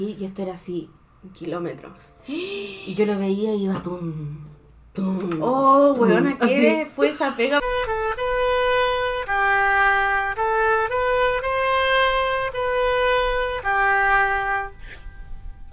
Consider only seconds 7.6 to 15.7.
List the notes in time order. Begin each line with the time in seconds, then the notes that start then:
7.60 B4
7.86 A4
8.17 B4
9.27 G4
10.36 A4
10.89 B4
11.42 C5
12.53 B4
13.63 G4